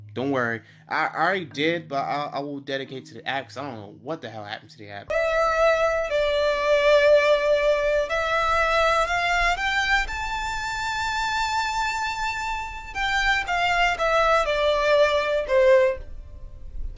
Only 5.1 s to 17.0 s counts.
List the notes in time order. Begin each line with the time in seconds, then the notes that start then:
5.10 E5
6.10 D5
8.09 E5
9.07 F5
9.56 G5
10.07 A5
12.94 G5
13.47 F5
13.98 E5
14.45 D5
15.47 C5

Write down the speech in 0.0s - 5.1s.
Don't worry, I, I already did, but I, I will dedicate to the app because I don't know what the hell happened to the app.